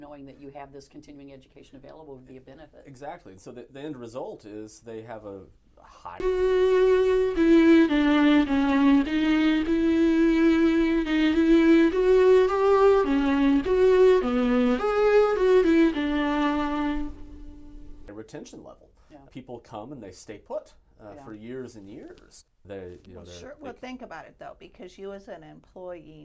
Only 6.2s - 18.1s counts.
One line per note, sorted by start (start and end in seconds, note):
6.20 7.34 F#4
7.36 7.89 E4
7.89 8.46 D4
8.46 9.03 C#4
9.06 9.63 D#4
9.66 11.05 E4
11.05 11.34 D#4
11.34 11.91 E4
11.92 12.48 F#4
12.48 13.04 G4
13.04 13.61 C#4
13.65 14.21 F#4
14.21 14.78 B3
14.78 15.36 G#4
15.36 15.64 F#4
15.64 15.92 E4
15.94 17.08 D4